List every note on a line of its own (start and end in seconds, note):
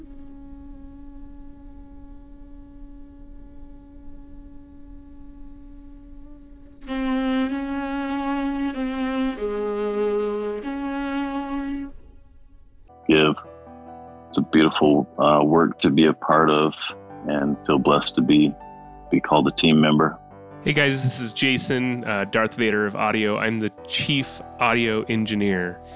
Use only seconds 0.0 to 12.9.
0.00 6.88 C#4
6.88 7.50 C4
7.50 8.74 C#4
8.74 9.36 C4
9.37 10.62 G#3
10.63 11.88 C#4